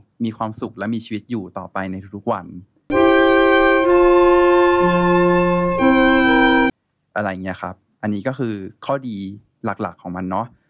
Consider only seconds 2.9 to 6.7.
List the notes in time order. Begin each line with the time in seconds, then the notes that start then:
2.90 E4 G4 C5 G5
3.82 F4
3.89 A5
4.80 F3
5.77 C4 E4 G5
6.24 A#4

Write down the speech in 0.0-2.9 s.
มีความสุขและมีชีวิตอยู่ต่อไปในทุกๆวัน